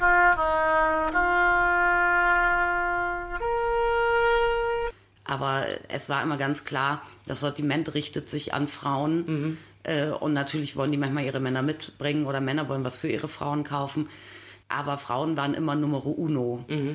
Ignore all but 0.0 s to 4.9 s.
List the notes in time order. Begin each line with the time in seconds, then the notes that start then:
0.00 F4
0.36 D#4
1.13 F4
3.40 A#4